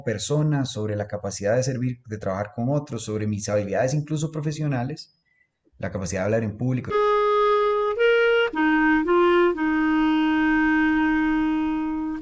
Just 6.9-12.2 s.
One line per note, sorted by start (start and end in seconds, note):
6.90 7.96 G#4
7.96 8.49 A#4
8.53 9.04 D#4
9.04 9.54 F4
9.54 12.19 D#4